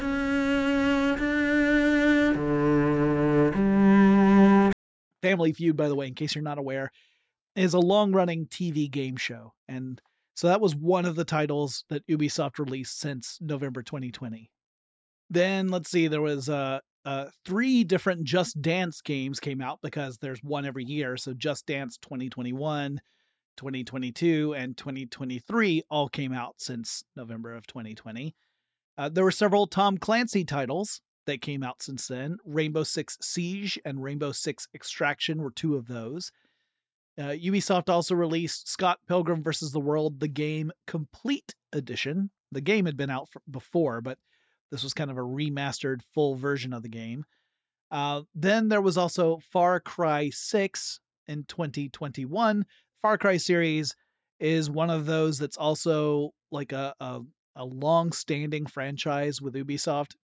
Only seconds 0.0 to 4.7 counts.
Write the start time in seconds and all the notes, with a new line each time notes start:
0.00 C#4
1.18 D4
2.35 D3
3.54 G3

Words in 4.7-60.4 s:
Family Feud, by the way, in case you're not aware, is a long running TV game show. And so that was one of the titles that Ubisoft released since November 2020. Then let's see, there was uh, uh, three different Just Dance games came out because there's one every year. So Just Dance 2021, 2022 and 2023 all came out since November of 2020. Uh, there were several Tom Clancy titles that came out since then. Rainbow Six Siege and Rainbow Six Extraction were two of those. Uh, Ubisoft also released Scott Pilgrim vs. the World, the game complete edition. The game had been out before, but this was kind of a remastered full version of the game. Uh, then there was also Far Cry 6 in 2021, Far Cry series is one of those that's also like a, a, a long standing franchise with Ubisoft.